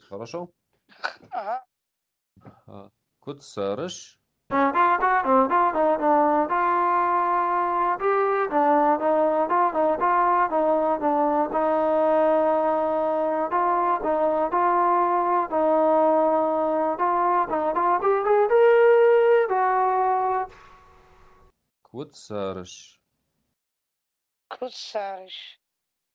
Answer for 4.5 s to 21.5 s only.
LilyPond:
\new Staff \with { instrumentName = "trombone" } { \time 4/4 \tempo 4 = 120 cis'8 f'8 fis'8 c'8 f'8 dis'8 d'4 | f'2. g'4 | d'4 dis'4 f'8 dis'8 f'4 | dis'4 d'4 dis'2~ |
dis'2 f'4 dis'4 | f'2 dis'2~ | dis'4 f'4 dis'8 f'8 g'8 gis'8 | ais'2 fis'2 | }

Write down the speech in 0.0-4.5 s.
Хорошо? Ага. Куцерыш,